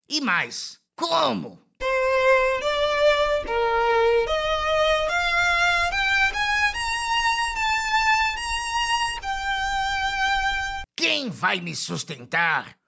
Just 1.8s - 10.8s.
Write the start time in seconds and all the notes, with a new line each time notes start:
1.80 C5
2.61 D5
3.47 A#4
4.27 D#5
5.09 F5
5.91 G5
6.33 G#5
6.74 A#5
7.55 A5
8.36 A#5
9.22 G5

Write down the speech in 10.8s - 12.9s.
Quem vai me sustentar?